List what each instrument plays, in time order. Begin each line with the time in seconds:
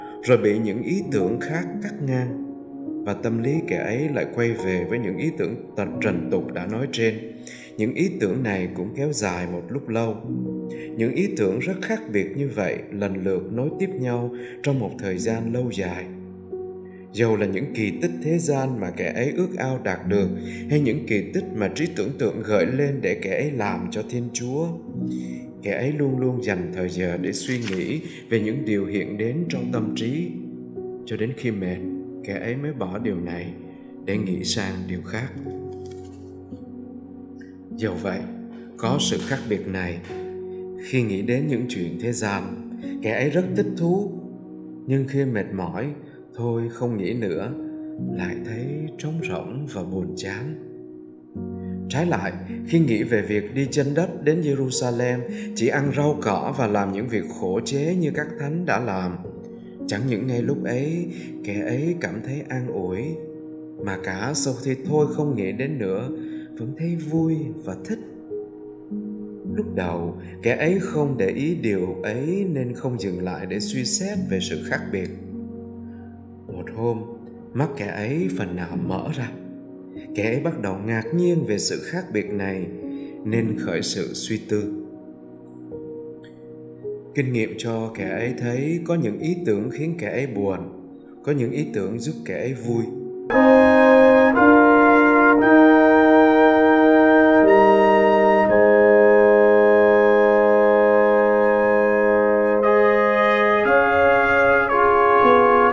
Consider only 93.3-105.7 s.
93.30 tuba C4, trombone D#4, horn C5, trumpet G#5
94.33 tuba D4, trombone F4, horn A#4, trumpet F5
95.38 trombone D#4, tuba D#4, trumpet G5
97.42 tuba G3, trumpet A#5
98.48 tuba G#3, horn C5, trumpet G#5
102.61 trombone G#4, trumpet D#5
103.64 tuba C#4, horn C#5, trumpet F5
104.68 trombone F4, horn G#4, trumpet C#5
105.22 tuba B3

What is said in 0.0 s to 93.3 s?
rồi bị những ý tưởng khác cắt ngang và tâm lý kẻ ấy lại quay về với những ý tưởng tận trần tục đã nói trên. Những ý tưởng này cũng kéo dài một lúc lâu. Những ý tưởng rất khác biệt như vậy lần lượt nối tiếp nhau trong một thời gian lâu dài dầu là những kỳ tích thế gian mà kẻ ấy ước ao đạt được, hay những kỳ tích mà trí tưởng tượng gợi lên để kẻ ấy làm cho thiên chúa, kẻ ấy luôn luôn dành thời giờ để suy nghĩ về những điều hiện đến trong tâm trí. Cho đến khi mệt, kẻ ấy mới bỏ điều này để nghĩ sang điều khác. Dầu vậy, có sự khác biệt này. Khi nghĩ đến những chuyện thế gian, kẻ ấy rất thích thú. Nhưng khi mệt mỏi thôi không nghĩ nữa, lại thấy trống rỗng và buồn chán. Trái lại, khi nghĩ về việc đi chân đất đến jerusalem, chỉ ăn rau cỏ và làm những việc khổ chế như các thánh đã làm. Chẳng những ngay lúc ấy, kẻ ấy cảm thấy an ủi, mà cả sau khi thôi không nghĩ đến nữa, vẫn thấy vui và thích. Lúc đầu, kẻ ấy không để ý điều ấy nên không dừng lại để suy xét về sự khác biệt hôm, mắt kẻ ấy phần nào mở ra. Kẻ ấy bắt đầu ngạc nhiên về sự khác biệt này, nên khởi sự suy tư. Kinh nghiệm cho kẻ ấy thấy có những ý tưởng khiến kẻ ấy buồn, có những ý tưởng giúp kẻ ấy vui.